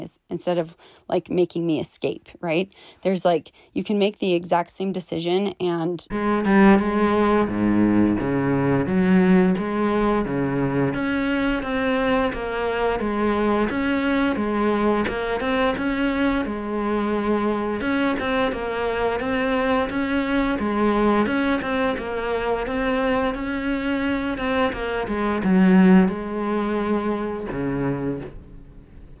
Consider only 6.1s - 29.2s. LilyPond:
\new Staff \with { instrumentName = "cello" } { \time 4/4 \tempo 4 = 87 gis8 g8 gis4 gis,4 cis4 | fis4 gis4 cis4 cis'4 | c'4 ais4 gis4 cis'4 | gis4 ais8 c'8 cis'4 gis4~ |
gis4 cis'8 c'8 ais4 c'4 | cis'4 gis4 cis'8 c'8 ais4 | c'4 cis'4. c'8 ais8 gis8 | fis4 gis2 cis4 | }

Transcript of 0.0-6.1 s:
as instead of like making me escape right there's like you can make the exact same decision and